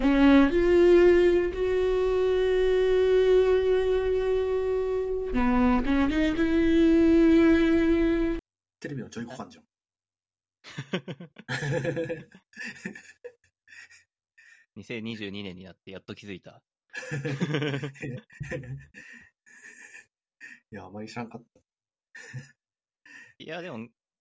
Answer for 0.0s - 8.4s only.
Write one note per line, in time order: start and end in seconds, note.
0.00 0.50 C#4
0.50 1.52 F4
1.53 5.33 F#4
5.33 5.84 B3
5.85 6.09 C#4
6.09 6.35 D#4
6.36 8.39 E4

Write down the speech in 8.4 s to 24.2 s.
テレビのジョイコ感じゃん。2022年になってやっと気づいた。いや、あまり知らんかった。いや、でも、